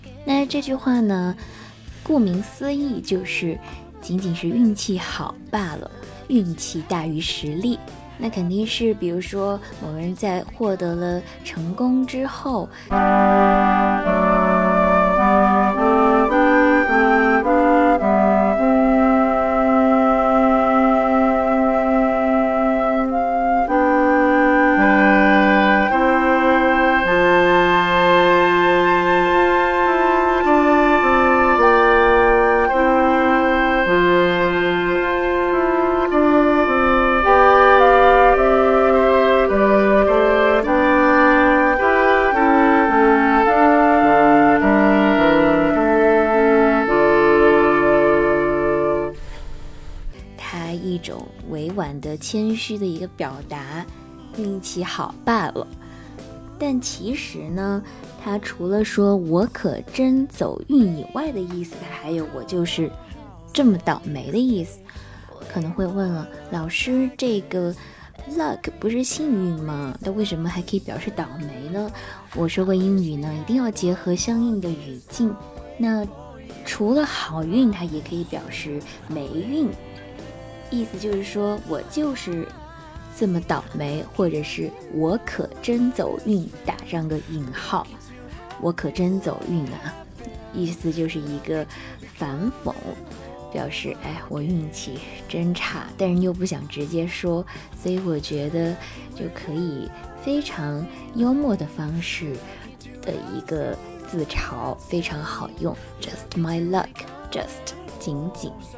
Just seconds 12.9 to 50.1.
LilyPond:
<<
  \new Staff \with { instrumentName = "flute" } { \time 4/4 \tempo 4 = 53 g'4 d''2 g''4 | f''8 e''2.~ e''8~ | e''4 f''8 g''2~ g''8~ | g''8 a''2.~ a''8~ |
a''8 g''2 a''4.~ | a''4. g''8 f''8 e''4 d''8~ | d''8 g''2~ g''8 f''4 | e''2 d''2 | }
  \new Staff \with { instrumentName = "oboe" } { \time 4/4 d'2 g'2~ | g'1~ | g'2~ g'8 b'4 c''8~ | c''2.~ c''8 d''8~ |
d''4. c''2~ c''8~ | c''8 d''2~ d''8 c''8 b'8 | c''8 d''4 b'8 a'2 | ais'4 a'2. | }
  \new Staff \with { instrumentName = "clarinet" } { \time 4/4 b4 a4 b8 c'8 d'8 c'8 | d'8 b8 c'2.~ | c'4. d'2 e'8~ | e'8 f'2.~ f'8~ |
f'4. e'4 f'4.~ | f'4. g'2~ g'8~ | g'8 d'4 g'8 e'8 cis'8 d'4~ | d'4. cis'8 f'2 | }
  \new Staff \with { instrumentName = "bassoon" } { \time 4/4 g4 fis4 g8 a8 b8 a8 | b8 g8 c'2.~ | c'4. b4 g4 c'8~ | c'8 f2 f'8 e'8 d'8 |
c'8 ais4 c'4 f4 f'8 | e'8 d'8 c'8 b4 c'4 g8 | a8 b4 e'8 cis'8 a8 d'8 d8 | g8 e8 a4 d2 | }
>>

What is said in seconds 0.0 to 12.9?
那这句话呢，顾名思义就是仅仅是运气好罢了，运气大于实力。那肯定是，比如说某人在获得了成功之后，